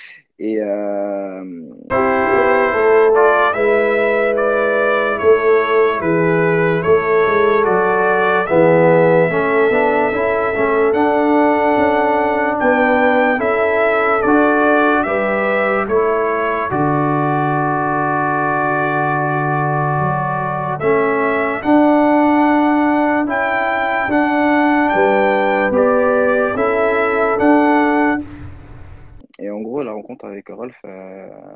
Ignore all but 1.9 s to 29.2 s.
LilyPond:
<<
  \new Staff \with { instrumentName = "trumpet" } { \time 4/4 \tempo 4 = 73 c''4. d''8 e''4 d''4 | cis''4 b'4 cis''4 d''4 | e''2. fis''4~ | fis''4 g''4 e''4 d''4 |
e''4 cis''4 d''2~ | d''2. e''4 | fis''2 g''4 fis''4 | g''4 d''4 e''4 fis''4 | }
  \new Staff \with { instrumentName = "horn" } { \time 4/4 g'4 a'4 b'2 | a'4 gis'4 a'2 | gis'4 a'2.~ | a'4 b'4 a'2 |
b'4 a'2.~ | a'1~ | a'1 | b'2 a'2 | }
  \new Staff \with { instrumentName = "trombone" } { \time 4/4 e'4. f'8 e'2~ | e'2. fis'4 | b4 cis'8 d'8 e'8 cis'8 d'4~ | d'2 e'4 fis'4 |
g'4 e'4 fis'2~ | fis'2. cis'4 | d'2 e'4 d'4~ | d'4 g'4 e'4 d'4 | }
  \new Staff \with { instrumentName = "tuba" } { \time 4/4 c'8 b8 a4 gis2 | a4 e4 a8 gis8 fis4 | e4 a8 b8 cis'8 a8 d'4 | cis'4 b4 cis'4 d'4 |
g4 a4 d2~ | d2 fis4 a4 | d'2 cis'4 d'4 | g4 b4 cis'4 d'4 | }
>>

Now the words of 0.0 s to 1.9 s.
Et, euh,